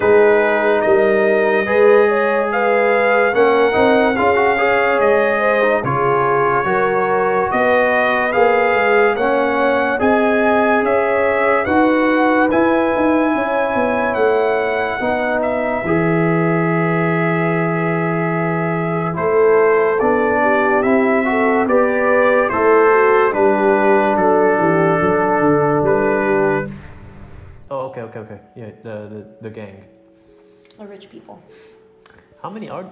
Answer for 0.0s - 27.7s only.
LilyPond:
<<
  \new Staff \with { instrumentName = "trumpet" } { \time 4/4 \tempo 4 = 72 b'4 dis''2 f''4 | fis''4 f''4 dis''4 cis''4~ | cis''4 dis''4 f''4 fis''4 | gis''4 e''4 fis''4 gis''4~ |
gis''4 fis''4. e''4.~ | e''2. c''4 | d''4 e''4 d''4 c''4 | b'4 a'2 b'4 | }
  \new Staff \with { instrumentName = "horn" } { \time 4/4 gis'4 ais'4 b'8 cis''8 b'4 | ais'4 gis'8 cis''4 c''8 gis'4 | ais'4 b'2 cis''4 | dis''4 cis''4 b'2 |
cis''2 b'2~ | b'2. a'4~ | a'8 g'4 a'8 b'4 e'8 fis'8 | g'4 a'8 g'8 a'4. g'8 | }
  \new Staff \with { instrumentName = "trombone" } { \time 4/4 dis'2 gis'2 | cis'8 dis'8 f'16 fis'16 gis'4~ gis'16 dis'16 f'4 | fis'2 gis'4 cis'4 | gis'2 fis'4 e'4~ |
e'2 dis'4 gis'4~ | gis'2. e'4 | d'4 e'8 fis'8 g'4 a'4 | d'1 | }
  \new Staff \with { instrumentName = "tuba" } { \time 4/4 gis4 g4 gis2 | ais8 c'8 cis'4 gis4 cis4 | fis4 b4 ais8 gis8 ais4 | c'4 cis'4 dis'4 e'8 dis'8 |
cis'8 b8 a4 b4 e4~ | e2. a4 | b4 c'4 b4 a4 | g4 fis8 e8 fis8 d8 g4 | }
>>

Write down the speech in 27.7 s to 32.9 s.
Oh, okay, okay, okay. Yeah, the the, the gang. the rich people. How many are?